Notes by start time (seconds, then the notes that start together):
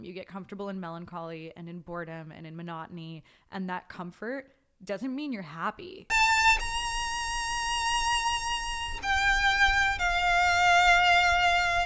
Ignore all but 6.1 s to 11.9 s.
6.10 A5
6.59 A#5
9.02 G5
9.98 F5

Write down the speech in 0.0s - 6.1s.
You get comfortable in melancholy and in boredom and in monotony. And that comfort doesn't mean you're happy.